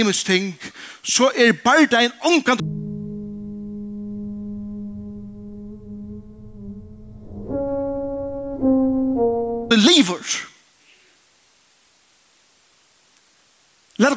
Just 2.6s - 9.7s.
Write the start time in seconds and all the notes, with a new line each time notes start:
2.60 G#3
7.49 C#4
8.61 C4
9.16 A#3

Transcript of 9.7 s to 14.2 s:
liver. Lært